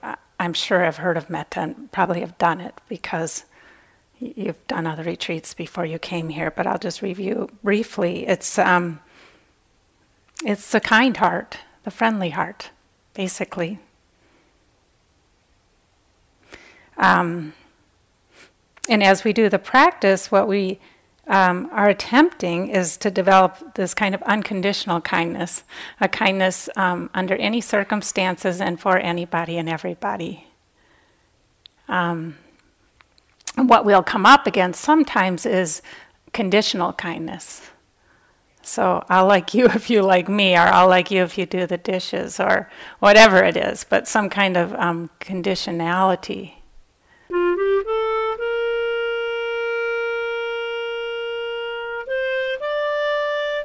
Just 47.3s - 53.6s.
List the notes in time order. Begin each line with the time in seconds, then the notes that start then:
47.30 F4
47.56 G4
47.84 A4
48.37 A#4
52.06 C5
52.59 D5